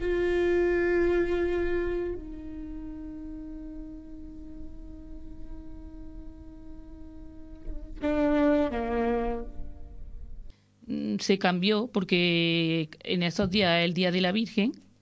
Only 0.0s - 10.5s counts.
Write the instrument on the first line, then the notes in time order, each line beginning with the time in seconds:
viola
0.00 F4
2.15 D#4
8.01 D4
8.70 A#3